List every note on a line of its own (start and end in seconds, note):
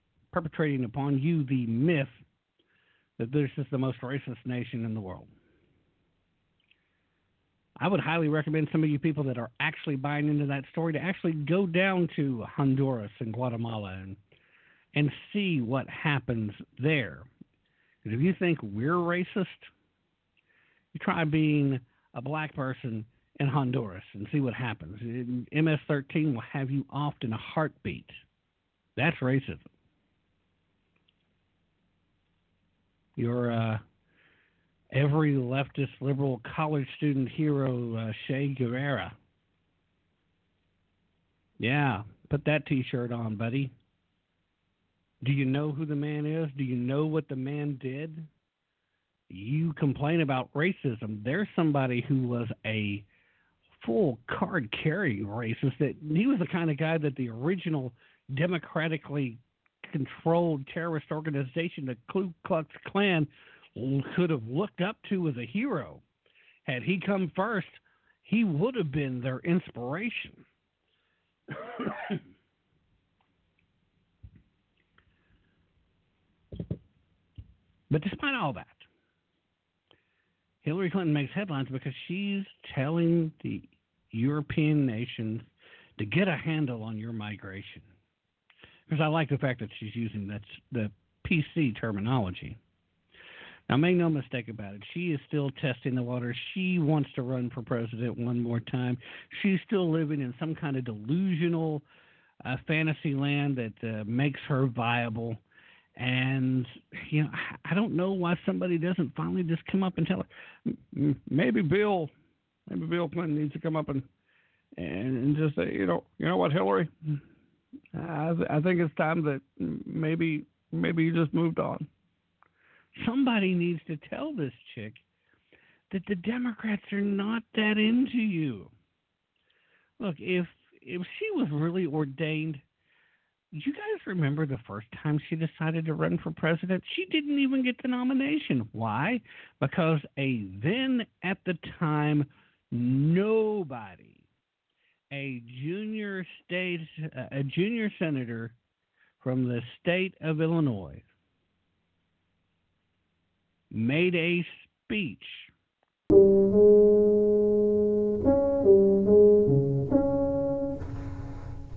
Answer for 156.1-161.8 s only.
156.10 156.51 G3
156.51 158.20 G#3
158.24 158.64 C#4
158.64 159.05 G3
159.05 159.47 G#3
159.47 159.89 C#3
159.91 160.75 C#4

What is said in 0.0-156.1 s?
perpetrating upon you the myth that this is the most racist nation in the world. I would highly recommend some of you people that are actually buying into that story to actually go down to Honduras and Guatemala and and see what happens there. And if you think we're racist, you try being a black person in Honduras and see what happens. MS-13 will have you off in a heartbeat. That's racism. You're uh, every leftist liberal college student hero, uh, Che Guevara. Yeah, put that t shirt on, buddy. Do you know who the man is? Do you know what the man did? You complain about racism. There's somebody who was a full card carrying racist. That he was the kind of guy that the original democratically controlled terrorist organization, the Ku Klux Klan, could have looked up to as a hero. Had he come first, he would have been their inspiration. but despite all that, Hillary Clinton makes headlines because she's telling the European nations to get a handle on your migration. Because I like the fact that she's using that's the PC terminology. Now, make no mistake about it. She is still testing the waters. She wants to run for president one more time. She's still living in some kind of delusional uh, fantasy land that uh, makes her viable. And you know, I don't know why somebody doesn't finally just come up and tell her. Maybe Bill, maybe Bill Clinton needs to come up and and just say, you know, you know what, Hillary, I, th- I think it's time that maybe maybe you just moved on. Somebody needs to tell this chick that the Democrats are not that into you. Look, if if she was really ordained, you guys remember the first time she decided to run for president? She didn't even get the nomination. Why? Because a then at the time nobody, a junior state, a junior senator from the state of Illinois, made a speech